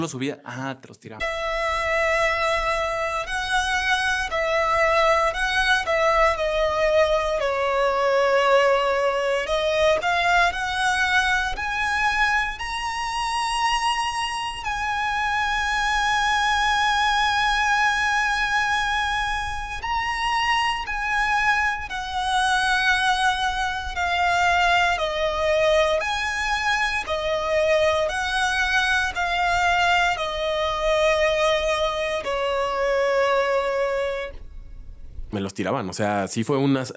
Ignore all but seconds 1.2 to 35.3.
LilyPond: \new Staff \with { instrumentName = "violin" } { \time 4/4 \tempo 4 = 58 e''2 fis''4 e''4 | fis''8 e''8 dis''4 cis''2 | dis''8 f''8 fis''4 gis''4 ais''4~ | ais''4 gis''2.~ |
gis''2 ais''4 gis''4 | fis''2 f''4 dis''4 | gis''4 dis''4 fis''4 f''4 | dis''2 cis''2 | }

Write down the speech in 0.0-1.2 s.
lo subías. Ah, te los tiraba.